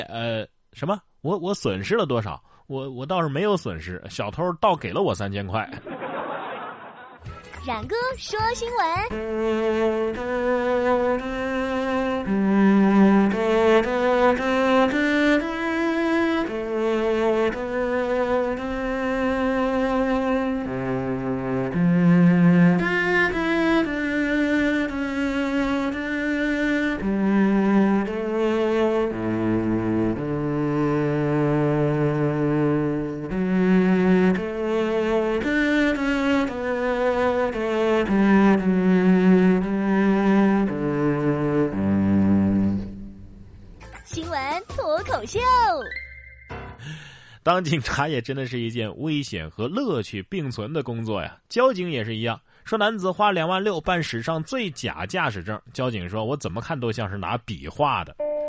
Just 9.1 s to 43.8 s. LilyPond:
\new Staff \with { instrumentName = "cello" } { \time 4/4 \tempo 4 = 57 a4 b4 c'4 g4 | a8 b8 c'8 d'8 e'4 a4 | b4 c'2 c4 | f4 f'8 e'8 d'4 cis'4 |
d'4 g4 a4 a,4 | d2. fis4 | a4 d'8 cis'8 b4 a8 g8 | fis4 g4 d4 g,4 | }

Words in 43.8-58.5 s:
新闻脱口秀。当警察也真的是一件危险和乐趣并存的工作呀。交警也是一样。说男子花两万六办史上最假驾驶证，交警说我怎么看都像是拿笔画的。